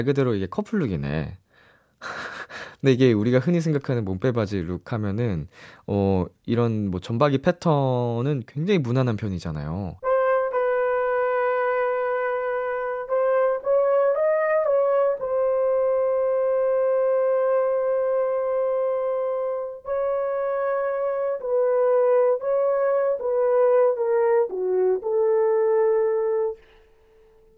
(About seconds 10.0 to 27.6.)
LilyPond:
\new Staff \with { instrumentName = "horn" } { \time 4/4 \tempo 4 = 116 c''4 b'2.~ | b'2 c''4 cis''4 | dis''4 cis''4 c''2~ | c''1~ |
c''2. cis''4~ | cis''2 b'2 | cis''4. b'4. ais'4 | fis'4 a'2. | }